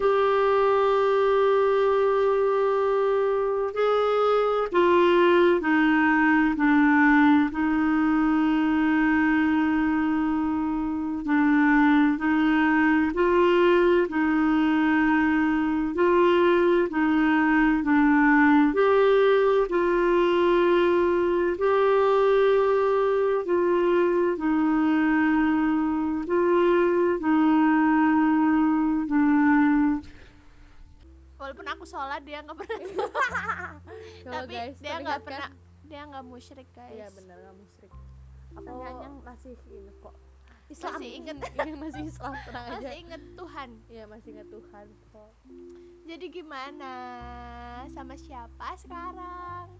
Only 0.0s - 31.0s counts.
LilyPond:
\new Staff \with { instrumentName = "clarinet" } { \time 4/4 \tempo 4 = 64 g'1 | gis'4 f'4 dis'4 d'4 | dis'1 | d'4 dis'4 f'4 dis'4~ |
dis'4 f'4 dis'4 d'4 | g'4 f'2 g'4~ | g'4 f'4 dis'2 | f'4 dis'2 d'4 | }